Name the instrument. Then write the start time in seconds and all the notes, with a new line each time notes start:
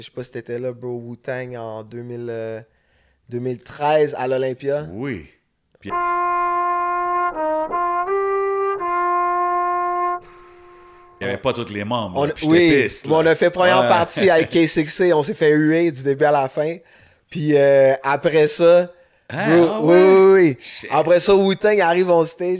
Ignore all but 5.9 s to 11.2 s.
trombone
5.90 F4
7.33 D#4
7.71 F4
8.06 G4
8.78 F4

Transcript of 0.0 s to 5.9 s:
je sais pas si t'étais là, bro, Wu-Tang en 2000, euh, 2013 à l'Olympia. Oui. Puis